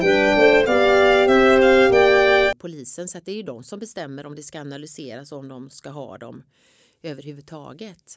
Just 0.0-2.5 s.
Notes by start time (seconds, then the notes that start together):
0.00 G3 D4 B4 G5
0.36 A3 C5
0.66 B3 G4 D5 F5
1.27 C4 C5 E5
1.61 F5
1.90 A#3 D5 G5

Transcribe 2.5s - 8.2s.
polisen så att det är ju de som bestämmer om det ska analyseras och om de ska ha dem överhuvudtaget.